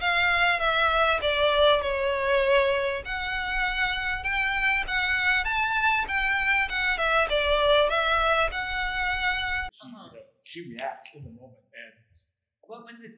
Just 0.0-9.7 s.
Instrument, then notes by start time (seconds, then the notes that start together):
violin
0.00 F5
0.59 E5
1.21 D5
1.81 C#5
3.05 F#5
4.23 G5
4.87 F#5
5.44 A5
6.08 G5
6.69 F#5
6.98 E5
7.29 D5
7.89 E5
8.51 F#5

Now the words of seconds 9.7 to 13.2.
She Uh-huh. you know, she reacts in the moment, and What was it?